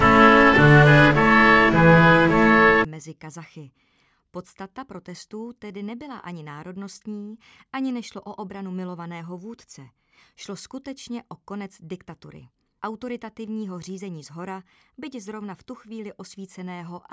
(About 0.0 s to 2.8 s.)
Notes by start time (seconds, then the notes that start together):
0.00 A3 C#4 E4 A4
0.56 D3 D4 F#4
0.84 G#4 B4
1.12 A3 E4 A4 C#5
1.72 E3 G#4 B4
2.28 A3 A4 C#5